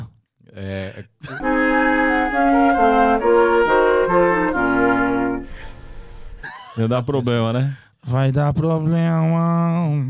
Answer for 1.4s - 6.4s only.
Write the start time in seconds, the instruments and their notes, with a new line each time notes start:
1.40 bassoon C4, clarinet D#4, oboe G#4, flute G#5
2.07 flute F#5
2.30 clarinet C#4, bassoon C#4, flute F5
2.52 oboe A#4
2.73 bassoon A3, clarinet C4, oboe C5
3.19 bassoon A#3, clarinet F4, oboe A#4, flute C#5
3.64 bassoon D#3, clarinet F#4, flute C5
4.07 bassoon F3, clarinet F4, oboe A4
4.31 clarinet D#4
4.52 bassoon A#2, clarinet C#4, oboe F4, flute A#4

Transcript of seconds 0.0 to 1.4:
não. É,